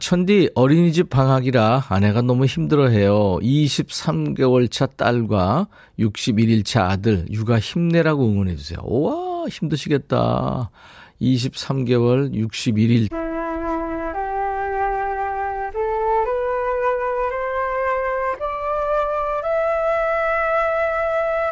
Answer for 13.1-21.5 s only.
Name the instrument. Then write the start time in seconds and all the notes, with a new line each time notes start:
flute
13.10 E4
14.13 G4
15.74 A4
16.25 B4
17.30 C5
18.39 D5
19.42 E5